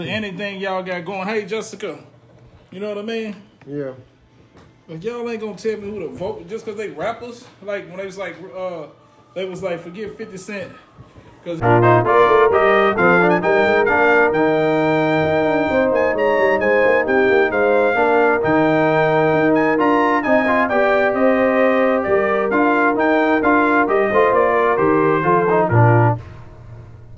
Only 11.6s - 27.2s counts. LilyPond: <<
  \new Staff \with { instrumentName = "trumpet" } { \time 4/4 \tempo 4 = 132 ais'8 c''8 d''4 dis''4 f''8. gis''16 | g''4 f''4 g''2~ | g''4. gis''8 ais''4 gis''4 | g''4 f''2 g''4~ |
g''4. gis''8 ais''4 gis''4 | g''4 dis''2 d''4 | f''4 g''4 f''4 dis''4 | d''4 c''2 ais'4 | }
  \new Staff \with { instrumentName = "horn" } { \time 4/4 f'4 ais'2 a'4 | ais'1~ | ais'4 c''4 cis''4 c''4 | g'4 c''4 ais'2~ |
ais'2. dis''4 | d''4 c''2 ais'4~ | ais'2.~ ais'8 c''8~ | c''8 ais'4. a'4 f'4 | }
  \new Staff \with { instrumentName = "trombone" } { \time 4/4 d'8 dis'8 f'4 g'4 c'8 d'8 | dis'4 d'4 dis'2~ | dis'1~ | dis'2 d'4 dis'4~ |
dis'2 f'4 dis'8 f'8 | g'1 | f'4 dis'4 f'4 g'8 f'8~ | f'4 g'4 f'8 dis'8 d'4 | }
  \new Staff \with { instrumentName = "tuba" } { \time 4/4 ais,4 ais8 a8 g4 f4 | g8 gis8 ais4 dis2 | dis'8 d'8 c'8 ais8 gis8 g8 gis8 ais8 | c'8 ais8 gis4 ais4 dis4~ |
dis4 dis'4 d'4 c'4 | b4 c'2 g4 | d'4 dis'4 d'4 g8 a8 | ais4 dis4 f4 ais,4 | }
>>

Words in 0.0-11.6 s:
anything y'all got going, hey Jessica, you know what I mean? Yeah. Like y'all ain't gonna tell me who to vote just because they rappers. Like when they was like, uh, they was like, forget Fifty Cent because